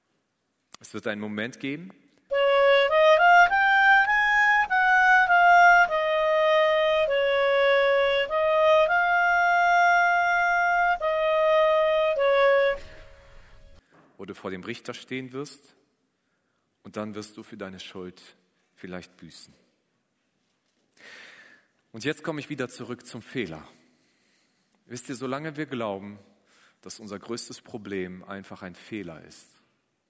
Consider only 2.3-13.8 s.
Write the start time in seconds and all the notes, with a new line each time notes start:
2.30 C#5
2.89 D#5
3.18 F5
3.49 G5
4.05 G#5
4.69 F#5
5.27 F5
5.88 D#5
7.07 C#5
8.28 D#5
8.87 F5
11.00 D#5
12.16 C#5